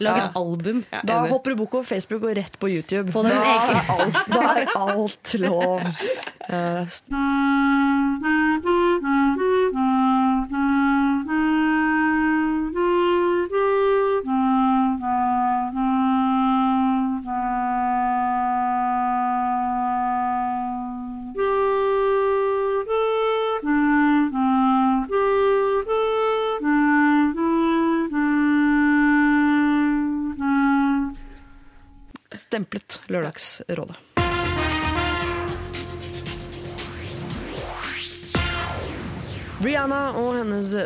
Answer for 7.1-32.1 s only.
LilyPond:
\new Staff \with { instrumentName = "clarinet" } { \time 4/4 \tempo 4 = 80 cis'4. dis'8 f'8 cis'8 fis'8 c'8~ | c'8 cis'4 dis'2 f'8~ | f'8 g'4 c'4 b4 c'8~ | c'4. b2~ b8~ |
b2. g'4~ | g'4 a'4 d'4 c'4 | g'4 a'4 d'4 e'4 | d'2. cis'4 | }